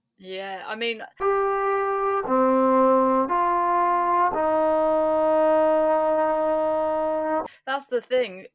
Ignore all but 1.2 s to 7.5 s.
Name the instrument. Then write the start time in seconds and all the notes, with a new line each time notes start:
trombone
1.20 G4
2.26 C4
3.28 F4
4.34 D#4